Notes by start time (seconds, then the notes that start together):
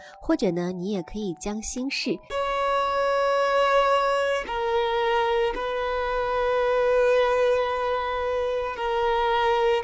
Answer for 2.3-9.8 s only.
2.30 C#5
4.46 A#4
5.55 B4
8.76 A#4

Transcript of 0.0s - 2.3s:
或者呢，你也可以将心事